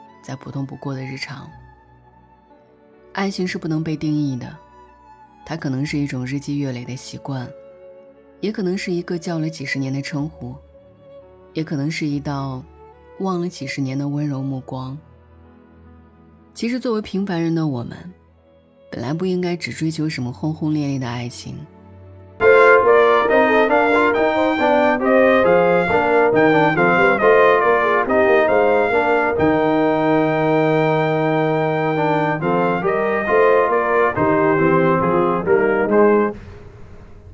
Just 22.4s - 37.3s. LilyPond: <<
  \new Staff \with { instrumentName = "trumpet" } { \time 4/4 \tempo 4 = 138 f''4 d''4 dis''4 f''4 | g''2 dis''4 f''4~ | f''4 g''4 f''4 dis''4 | d''4 dis''4 f''2 |
g''1~ | g''2. f''4 | dis''2 d''4 c''4~ | c''4 gis'4 ais'4 c''4 | }
  \new Staff \with { instrumentName = "horn" } { \time 4/4 c''4 ais'4. a'8 ais'4~ | ais'8 c''8 d''4 c''2 | ais'2 a'8 b'8 c''4 | ais'8 gis'8 g'4 c''4 ais'4~ |
ais'1~ | ais'2. a'4 | ais'4 c''4 ais'4 g'4~ | g'4 f'4 dis'2 | }
  \new Staff \with { instrumentName = "trombone" } { \time 4/4 f'2 dis'4 d'8 f'8 | dis'4 d'4 g'4 gis'4 | d'4 dis'8 d'8 c'4 f'4~ | f'4 dis'2 d'4 |
dis'1~ | dis'2 d'4 c'4 | g'4 f'2 dis'4 | c'2 ais4 gis4 | }
  \new Staff \with { instrumentName = "tuba" } { \time 4/4 a4 ais4 c'4 d'4 | dis'4 b4 c'4 f4 | ais4 dis4 f8 g8 a4 | ais4 c'8 ais8 gis4 ais4 |
dis1~ | dis2. f4 | g4 a4 ais4 dis4 | e4 f4 g4 gis4 | }
>>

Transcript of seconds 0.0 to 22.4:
再普通不过的日常。爱情是不能被定义的，它可能是一种日积月累的习惯。也可能是一个叫了几十年的称呼，也可能是一道忘了几十年的温柔目光。其实，作为平凡人的我们，本来不应该只追求什么轰轰烈烈的爱情。